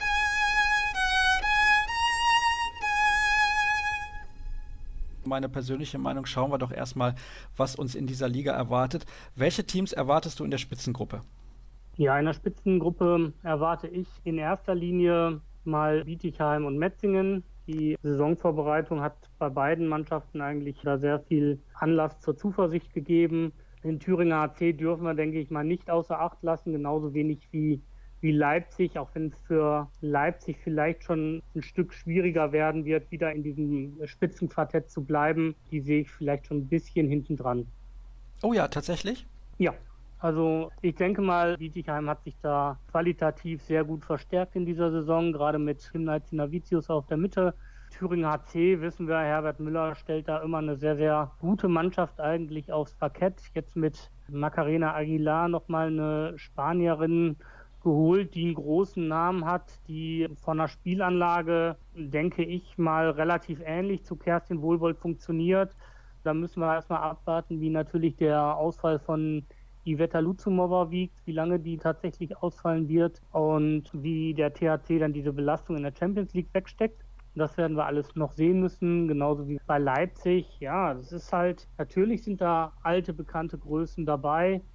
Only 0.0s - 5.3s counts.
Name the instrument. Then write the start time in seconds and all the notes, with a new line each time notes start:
violin
0.00 G#5
0.94 F#5
1.42 G#5
1.87 A#5
2.81 G#5